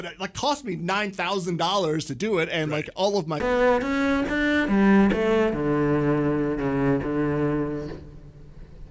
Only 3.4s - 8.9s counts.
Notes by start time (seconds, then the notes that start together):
3.40 B3
3.81 C#4
4.28 D4
4.68 G3
5.12 A3
5.52 D3
6.58 C#3
7.02 D3